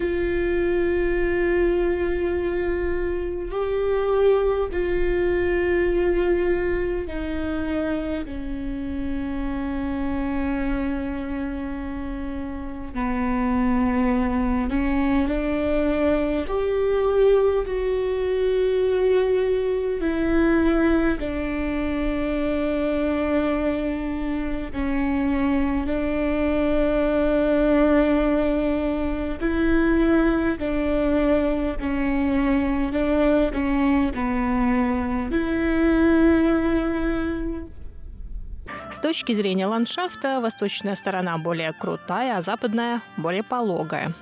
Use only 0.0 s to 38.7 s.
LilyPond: \new Staff \with { instrumentName = "viola" } { \time 4/4 \tempo 4 = 51 f'2. g'4 | f'2 dis'4 cis'4~ | cis'2. b4~ | b8 cis'8 d'4 g'4 fis'4~ |
fis'4 e'4 d'2~ | d'4 cis'4 d'2~ | d'4 e'4 d'4 cis'4 | d'8 cis'8 b4 e'2 | }